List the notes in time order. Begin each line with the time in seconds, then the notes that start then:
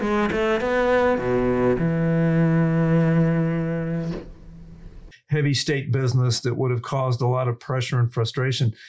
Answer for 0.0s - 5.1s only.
0.00 G#3
0.32 A3
0.60 B3
1.18 B2
1.78 E3